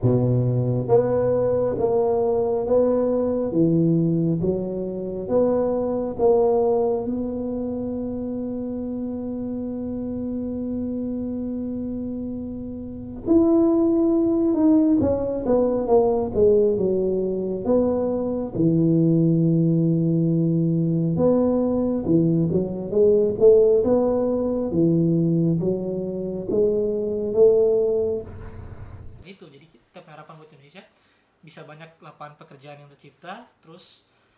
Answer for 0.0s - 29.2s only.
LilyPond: \new Staff \with { instrumentName = "tuba" } { \time 4/4 \tempo 4 = 68 b,4 b4 ais4 b4 | e4 fis4 b4 ais4 | b1~ | b2. e'4~ |
e'8 dis'8 cis'8 b8 ais8 gis8 fis4 | b4 e2. | b4 e8 fis8 gis8 a8 b4 | e4 fis4 gis4 a4 | }